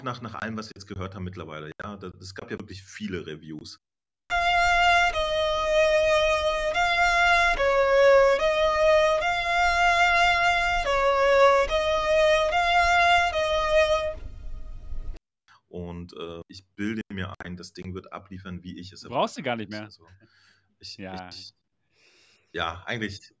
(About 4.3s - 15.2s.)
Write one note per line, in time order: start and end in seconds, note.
4.30 5.12 F5
5.13 6.74 D#5
6.74 7.56 F5
7.57 8.39 C#5
8.39 9.21 D#5
9.21 10.85 F5
10.85 11.67 C#5
11.69 12.51 D#5
12.51 13.32 F5
13.32 14.14 D#5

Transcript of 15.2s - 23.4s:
Und äh, ich bilde mir ein, das Ding wird abliefern, wie ich es Brauchst du gar nicht mehr. Also, ich, ja. ich, ja, eigentlich